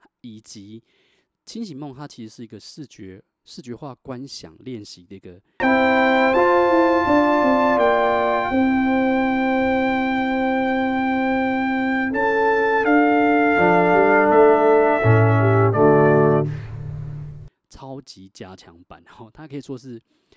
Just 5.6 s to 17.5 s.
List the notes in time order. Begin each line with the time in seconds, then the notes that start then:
5.60 C4 E4 C5 G5
6.33 F4 A5
6.68 E4
7.06 D4 D5
7.42 C4
7.77 A#3 G5
8.51 C4 E4 C5
12.10 C#4 A4 A5
12.84 D4 F5
13.57 F3 D4
13.93 G3
14.30 A3 E5
15.02 A2 C#4
15.39 G4
15.72 D3 A3 F#4 D5